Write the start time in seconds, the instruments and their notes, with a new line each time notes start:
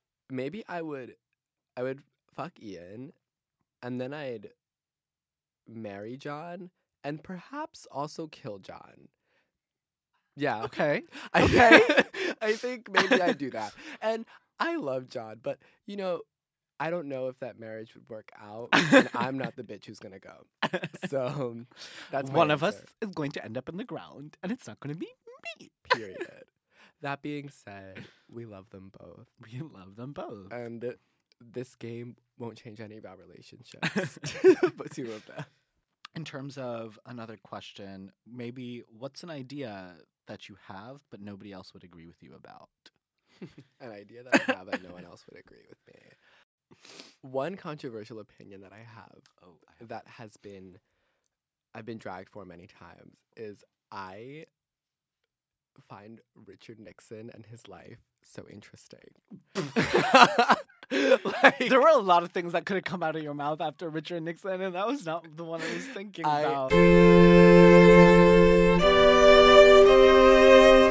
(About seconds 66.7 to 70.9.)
66.70 cello F3, viola F4, violin A4 C5
68.78 cello B3, viola G4, violin D5
69.85 cello C4, violin C5 D#5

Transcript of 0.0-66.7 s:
maybe I would, I would fuck Ian, and then I'd marry John, and perhaps also kill John. Yeah. okay. I, Okay. I think maybe I'd do that. And I love John, but you know, I don't know if that marriage would work out. and I'm not the bitch who's gonna go. So that's one of us is going to end up in the ground, and it's not going to be me. Period. that being said, we love them both, We love them both. and this game won't change any of our relationships. but two of them. In terms of another question, maybe what's an idea that you have but nobody else would agree with you about? An idea that I have that no one else would agree with me. One controversial opinion that I have Oh, that has been I've been dragged for many times is I find Richard Nixon and his life so interesting. like, there were a lot of things that could have come out of your mouth after Richard Nixon, and that was not the one I was thinking I, about.